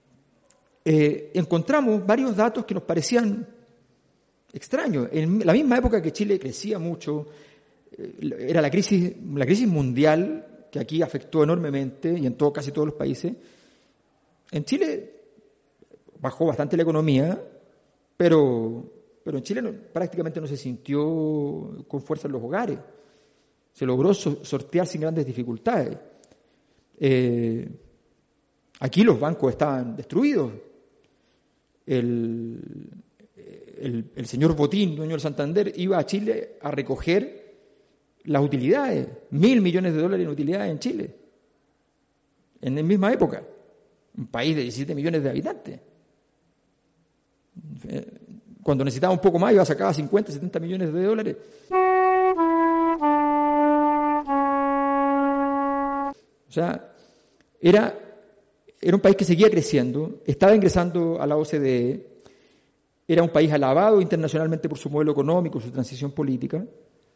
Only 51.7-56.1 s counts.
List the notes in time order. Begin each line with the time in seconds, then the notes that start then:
51.70 F#4
52.33 E4
52.97 D4
54.23 C#4